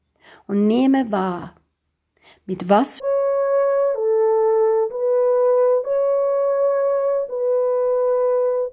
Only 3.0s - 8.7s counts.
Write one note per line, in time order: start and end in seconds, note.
3.00 3.95 C#5
3.95 4.90 A4
4.90 5.84 B4
5.84 7.26 C#5
7.29 8.71 B4